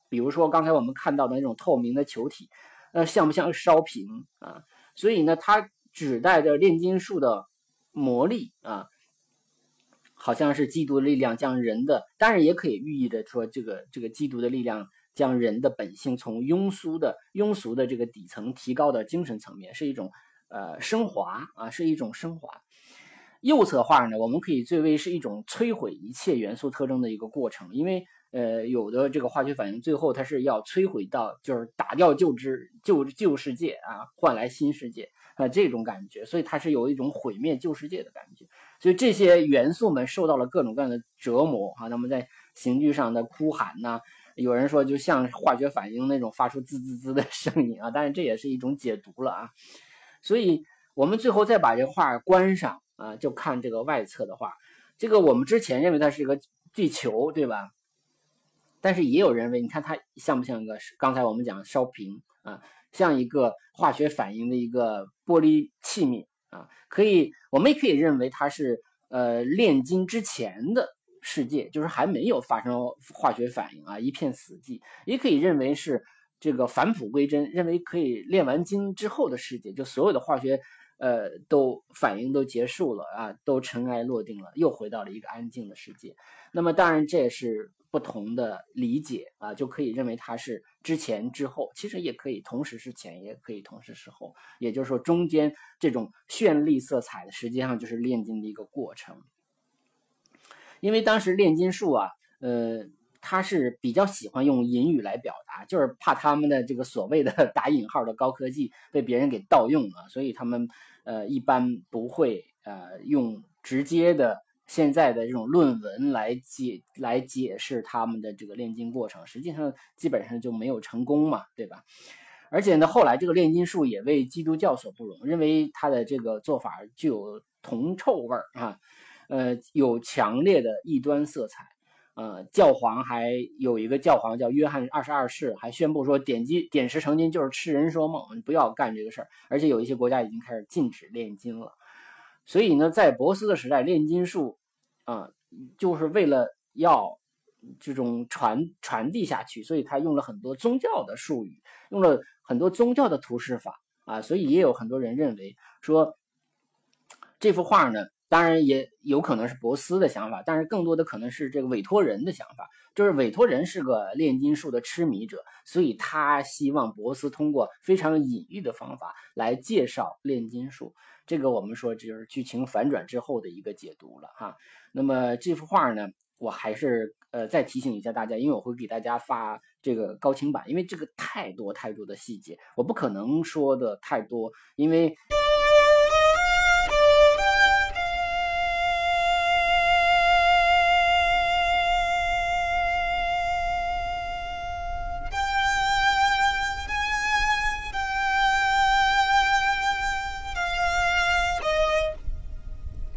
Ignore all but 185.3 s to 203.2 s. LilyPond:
\new Staff \with { instrumentName = "violin" } { \time 4/4 \tempo 4 = 114 d''4. dis''8 f''4 d''4 | g''4 f''2.~ | f''1~ | f''1~ |
f''2. g''4~ | g''2 gis''2 | g''1~ | g''4 f''2 dis''4 | }